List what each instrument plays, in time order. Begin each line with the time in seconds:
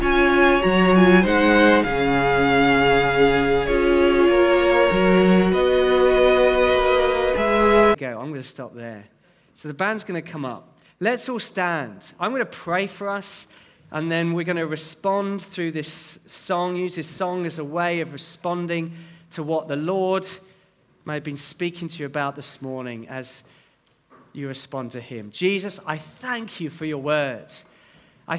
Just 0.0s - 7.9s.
0.00 cello C#4, viola F4, violin C#5 G#5
0.60 cello F#3, viola F#4, violin A#5
0.95 viola F4, violin G#5
1.22 cello G#3, viola D#4, violin C5 F#5
1.83 cello C#3, viola C#4, violin G#4 F5
3.66 cello C#4, viola F4, violin C#5
4.28 cello A#3, violin A#4
4.91 cello F#3, viola F#4
5.51 cello B3, violin B4 D#5
6.72 cello A#3
7.35 cello G#3, viola G#4, violin E5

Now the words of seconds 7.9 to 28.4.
go. I'm going to stop there. So the band's going to come up. Let's all stand. I'm going to pray for us, and then we're going to respond through this song, use this song as a way of responding to what the Lord may have been speaking to you about this morning as you respond to Him. Jesus, I thank you for your word. I